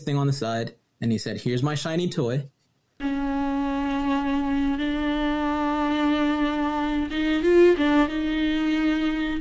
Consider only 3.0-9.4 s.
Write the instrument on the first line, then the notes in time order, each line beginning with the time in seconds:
viola
3.00 C#4
4.78 D4
7.10 D#4
7.42 F4
7.77 D4
8.08 D#4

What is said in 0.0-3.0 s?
thing on the side, and he said, here's my shiny toy.